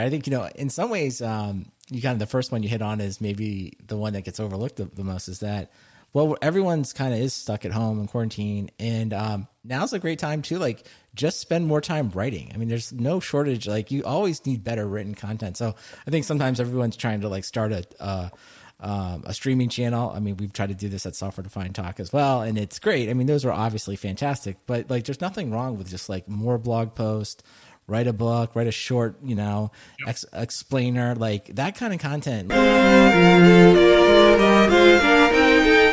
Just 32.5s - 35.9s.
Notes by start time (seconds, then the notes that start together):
32.50 G#3 C4 C5 F5
32.81 G3
33.09 F3 F4 A#4
33.45 A4
33.74 A#3 A#4 D5
34.06 G#3
34.37 G3 G4 D#5
34.68 G#3 F4 C5 F5
34.99 A#3 D4 A#4
35.30 C4 D#4 G5
35.63 D#4 A4